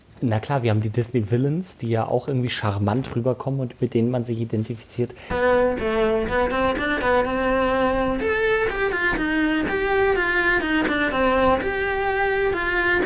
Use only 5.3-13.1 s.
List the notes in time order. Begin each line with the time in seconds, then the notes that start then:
5.30 B3
5.79 A3
6.28 B3
6.51 C4
6.78 D4
7.01 B3
7.24 C4
8.19 A4
8.69 G4
8.92 F4
9.16 D#4
9.68 G4
10.16 F4
10.61 D#4
10.88 D4
11.11 C4
11.61 G4
12.53 F4